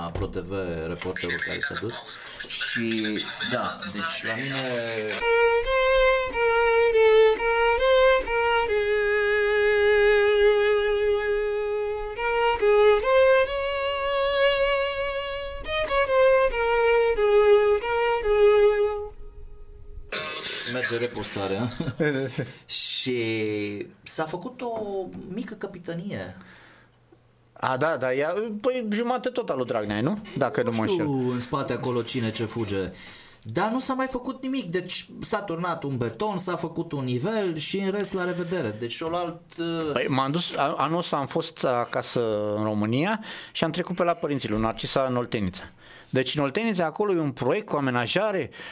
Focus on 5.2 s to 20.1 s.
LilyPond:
\new Staff \with { instrumentName = "violin" } { \time 4/4 \tempo 4 = 138 ais'4 c''4. ais'4. | a'4 ais'4 c''4 ais'4 | gis'1~ | gis'1 |
ais'4 gis'4 c''4 cis''4~ | cis''1 | dis''8 cis''8 c''4 ais'4. gis'8~ | gis'4 ais'4 gis'2 | }